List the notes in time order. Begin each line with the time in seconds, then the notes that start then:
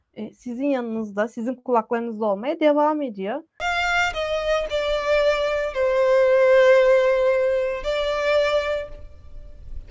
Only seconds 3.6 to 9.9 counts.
3.60 F5
4.13 D#5
4.70 D5
5.73 C5
7.83 D5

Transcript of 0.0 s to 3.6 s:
e, sizin yanınızda, sizin kulaklarınızda olmaya devam ediyor.